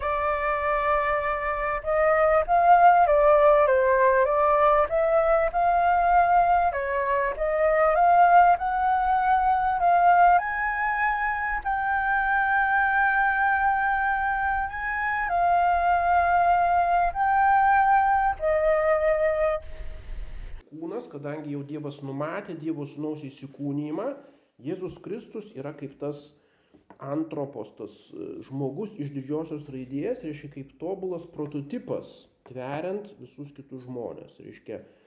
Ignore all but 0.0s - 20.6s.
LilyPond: \new Staff \with { instrumentName = "flute" } { \time 4/4 \tempo 4 = 98 d''2. dis''4 | f''4 d''4 c''4 d''4 | e''4 f''2 cis''4 | dis''4 f''4 fis''2 |
f''4 gis''2 g''4~ | g''1 | gis''4 f''2. | g''2 dis''2 | }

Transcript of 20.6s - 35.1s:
kūnas, kadangi jau Dievas numatė Dievo sūnaus įsikūnymą, Jėzus Kristus yra kaip tas antropos, tas e, žmogus iš didžiosios raidės, reiškia kaip tobulas prototipas, tveriant visus kitus žmonės. Reiškia,